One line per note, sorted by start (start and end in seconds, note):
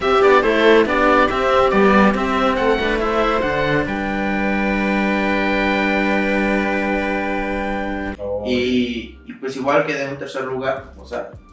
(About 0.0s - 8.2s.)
0.00 0.20 C4
0.00 0.22 C4
0.00 0.43 G4
0.00 0.22 E5
0.22 0.43 B3
0.22 0.42 D4
0.22 0.42 D5
0.42 0.85 A3
0.42 0.85 E4
0.42 0.86 A4
0.42 0.85 C5
0.85 1.28 B3
0.85 1.28 D4
0.85 2.57 G4
0.85 1.29 D5
1.29 1.71 C4
1.29 1.72 C4
1.29 1.70 E5
1.70 2.14 G3
1.70 2.14 B3
1.70 2.13 D5
2.14 2.57 C4
2.14 2.78 C4
2.14 2.55 E5
2.55 3.42 A3
2.55 2.78 A4
2.55 2.98 F#5
2.80 2.98 D4
2.80 3.01 B4
2.98 3.41 E4
2.98 3.86 C5
2.98 3.41 E5
3.41 3.85 D3
3.41 8.13 D4
3.41 3.83 F#5
3.86 8.15 G3
3.86 8.14 B4
3.86 8.15 G5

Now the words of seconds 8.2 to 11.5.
Oh, Y, y pues igual quedé en tercer lugar, o sea,